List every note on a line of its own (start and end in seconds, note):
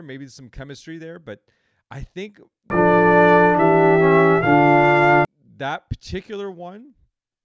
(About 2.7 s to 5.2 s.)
2.70 3.55 F3
2.70 3.99 D4
2.70 3.57 A4
2.70 3.56 D5
3.55 4.40 E3
3.55 4.42 G4
3.55 4.41 E5
3.99 4.42 C#4
4.41 5.25 D3
4.41 5.25 D4
4.41 5.25 F4
4.41 5.25 F5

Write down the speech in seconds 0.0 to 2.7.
Maybe some chemistry there. But I think